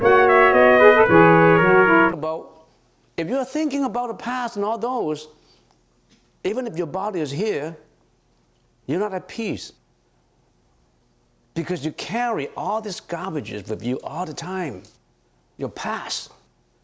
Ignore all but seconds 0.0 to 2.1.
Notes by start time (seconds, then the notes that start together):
0.00 A#3 F#4 C#5 F#5
0.28 E5
0.52 B3 D#5
0.79 G#4 B4
0.94 A4
1.08 E3 G#4 C#5
1.57 F#3 F#4 A#4
1.85 E4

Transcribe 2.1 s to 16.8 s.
about, if you're thinking about the past and all those, even if your body is here, you're not at peace. Because you carry all these garbages with you all the time. Your past.